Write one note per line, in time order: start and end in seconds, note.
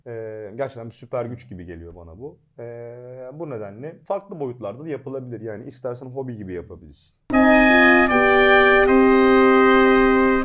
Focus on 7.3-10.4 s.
7.30 8.10 C4
7.30 7.69 D#4
7.30 8.07 D#5
7.30 8.09 G#5
7.69 8.09 F4
8.07 8.88 B3
8.07 10.45 G4
8.07 8.86 D5
8.07 8.86 G5
8.86 10.45 C4
8.86 10.45 C5
8.86 10.44 D#5